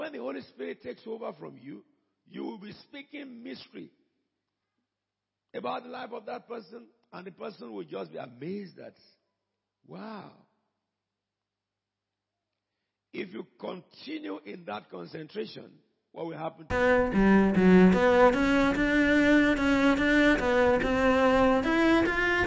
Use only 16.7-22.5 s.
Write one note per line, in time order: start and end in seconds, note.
16.70 17.11 B3
17.13 17.54 G3
17.55 17.93 F#3
17.93 18.33 B3
18.33 18.75 C#4
18.75 19.57 D4
19.57 19.97 C#4
19.97 20.38 D4
20.39 20.80 B3
20.82 21.63 C4
21.63 22.04 E4
22.05 22.46 F4